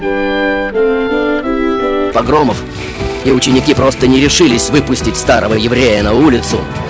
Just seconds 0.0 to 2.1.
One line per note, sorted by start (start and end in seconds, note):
0.00 0.71 G3
0.00 0.71 D4
0.00 0.71 B4
0.00 0.71 G5
0.71 1.07 A3
0.71 1.09 C4
0.71 1.42 A4
0.71 1.42 F5
1.08 1.42 B3
1.08 1.43 D4
1.42 1.77 C4
1.42 1.79 E4
1.42 2.12 G4
1.42 2.12 E5
1.79 2.12 B3
1.79 2.12 D4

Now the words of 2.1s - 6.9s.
погромов, и ученики просто не решились выпустить старого еврея на улицу.